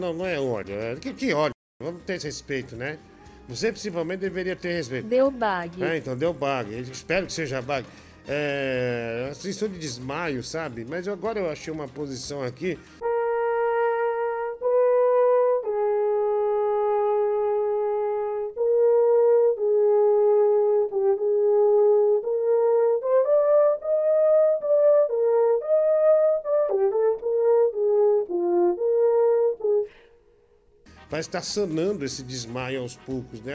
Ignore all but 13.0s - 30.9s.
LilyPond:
\new Staff \with { instrumentName = "horn" } { \time 4/4 \tempo 4 = 114 ais'2. b'4~ | b'4 gis'2.~ | gis'2~ gis'8 ais'4.~ | ais'8 gis'2~ gis'8 g'8 gis'8~ |
gis'4. ais'4. c''8 d''8~ | d''8 dis''4. d''4 ais'4 | dis''4. d''8 g'8 a'8 ais'4 | gis'4 f'4 ais'4. gis'8 | }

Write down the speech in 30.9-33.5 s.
Parece estar sanando esse desmaio aos poucos, né?